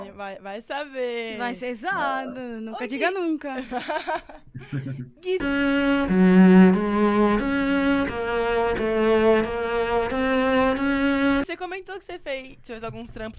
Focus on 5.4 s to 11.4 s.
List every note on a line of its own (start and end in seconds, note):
5.40 6.07 C#4
6.08 6.73 F#3
6.73 7.39 G#3
7.39 8.07 C#4
8.08 8.76 A#3
8.78 9.44 A3
9.44 10.10 A#3
10.10 10.76 C4
10.76 11.44 C#4